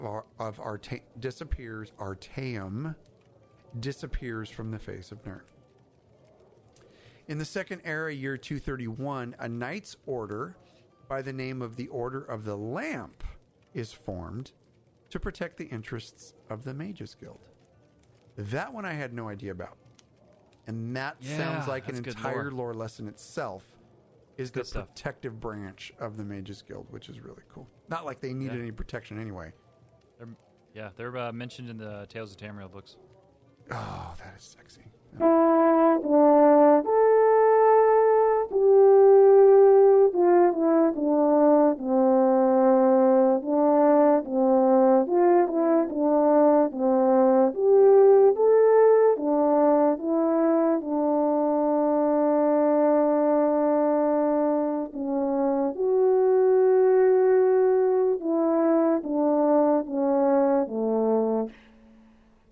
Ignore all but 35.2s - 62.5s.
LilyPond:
\new Staff \with { instrumentName = "horn" } { \time 4/4 \tempo 4 = 73 e'4 d'4 a'2 | g'2 f'8 e'8 d'4 | c'2 d'4 c'4 | f'8 e'8 d'4 c'4 g'4 |
a'4 d'4 e'4 d'4~ | d'1 | cis'4 fis'2. | e'4 d'4 cis'4 a4 | }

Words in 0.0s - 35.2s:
Ar- of Arte- disappears. Artaeum disappears from the face of Nirn. In the second era, year 231, a knight's order by the name of the Order of the Lamp is formed to protect the interests of the Mages Guild. That one I had no idea about. And that Yeah, sounds like an entire lore. lore lesson itself is the stuff. protective branch of the Mages Guild, which is really cool. Not like they needed Yeah. any protection anyway. They're, yeah, they're uh, mentioned in the Tales of Tamriel books. Oh, that is sexy. I